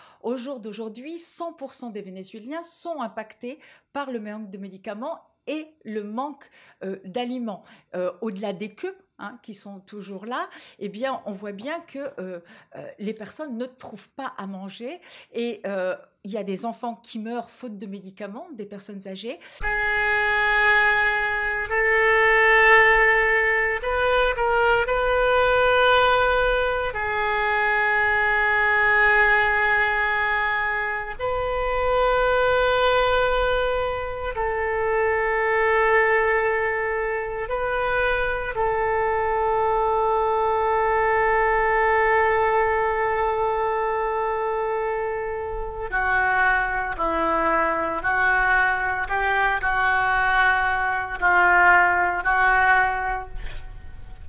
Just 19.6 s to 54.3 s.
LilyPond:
\new Staff \with { instrumentName = "oboe" } { \time 4/4 \tempo 4 = 57 gis'2 a'2 | b'8 ais'8 b'2 gis'4~ | gis'2. b'4~ | b'2 a'2~ |
a'4 b'4 a'2~ | a'1~ | a'4 fis'4 e'4 fis'4 | g'8 fis'4. f'4 fis'4 | }